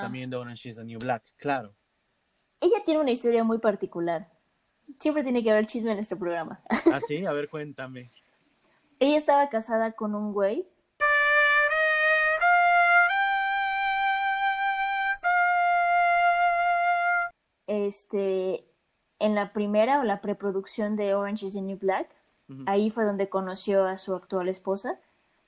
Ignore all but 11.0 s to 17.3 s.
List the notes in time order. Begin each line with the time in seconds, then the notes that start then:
11.00 D5
11.68 D#5
12.40 F5
13.08 G5
15.23 F5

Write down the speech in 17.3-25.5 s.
este, en la primera o la preproducción de Orange is the New Black. Ahí fue donde conoció a su actual esposa.